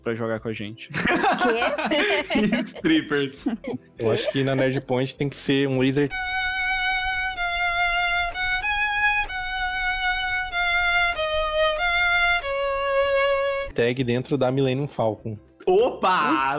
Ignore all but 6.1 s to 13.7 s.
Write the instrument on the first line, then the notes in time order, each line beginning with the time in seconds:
violin
6.10 F#5
7.36 F5
8.34 F#5
8.62 G#5
9.28 F#5
10.51 F5
11.15 D#5
11.78 F5
12.42 C#5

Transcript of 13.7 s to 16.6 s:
tag dentro da Millennium Falcon. Opa!